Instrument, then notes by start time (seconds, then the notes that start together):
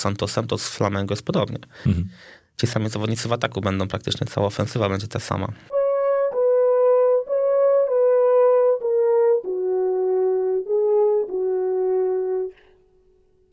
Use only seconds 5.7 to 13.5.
horn
5.70 C#5
6.32 B4
7.27 C#5
7.87 B4
8.81 A#4
9.44 F#4
10.65 G#4
11.28 F#4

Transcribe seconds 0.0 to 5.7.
Santosem, to z Flamengo jest podobnie. Mhm. Ci sami zawodnicy w ataku będą praktycznie, cała ofensywa będzie ta sama.